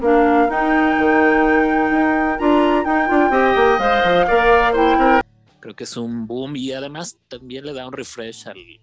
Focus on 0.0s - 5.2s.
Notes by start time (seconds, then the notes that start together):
0.00 A#3 D4 A#4 F5
0.48 D#4 G5
0.98 D#3
1.90 D#4
2.38 D4 F4 A#5
2.84 D#4 G5
3.07 D4 F4
3.30 C4 G4 D#5
3.55 A#3
3.78 G#3 C5 F5
4.03 F3
4.27 A#3 A#4 D5
4.72 E4 C5 G5
4.97 C4 A#4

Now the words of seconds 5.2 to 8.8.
creo que es un boom y además también le da un refresh